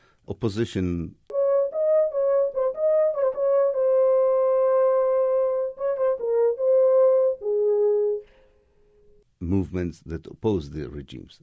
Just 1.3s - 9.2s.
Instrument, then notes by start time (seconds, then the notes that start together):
horn
1.30 C#5
1.72 D#5
2.11 C#5
2.53 C5
2.74 D#5
3.14 C#5
3.22 C5
3.34 C#5
3.73 C5
5.77 C#5
5.97 C5
6.19 A#4
6.57 C5
7.41 G#4